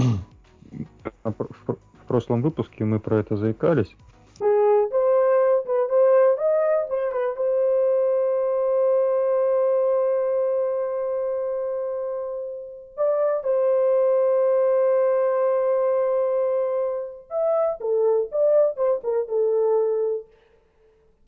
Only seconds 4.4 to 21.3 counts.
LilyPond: \new Staff \with { instrumentName = "horn" } { \time 4/4 \tempo 4 = 121 gis'4 c''4. b'8 c''4 | dis''4 c''8 b'8 c''2~ | c''1~ | c''1~ |
c''4~ c''16 d''4 c''4.~ c''16~ | c''1~ | c''2 e''4 a'4 | d''4 c''8 ais'8 a'2 | }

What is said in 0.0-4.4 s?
В пр- в прошлом выпуске мы про это заикались.